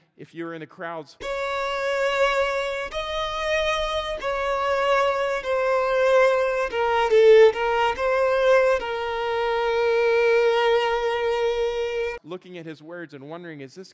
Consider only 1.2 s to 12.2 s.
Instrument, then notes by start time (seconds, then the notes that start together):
violin
1.22 C#5
2.91 D#5
4.20 C#5
5.43 C5
6.70 A#4
7.10 A4
7.53 A#4
7.96 C5
8.79 A#4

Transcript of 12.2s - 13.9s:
looking at His words and wondering, is this